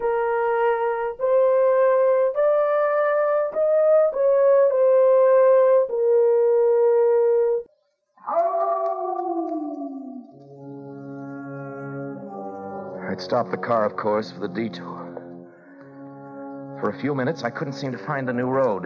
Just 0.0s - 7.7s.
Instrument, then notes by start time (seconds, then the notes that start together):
horn
0.00 A#4
1.19 C5
2.35 D5
3.53 D#5
4.12 C#5
4.70 C5
5.89 A#4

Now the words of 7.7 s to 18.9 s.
Hello! I'd stopped the car, of course, for the detour. For a few minutes, I couldn't seem to find the new road.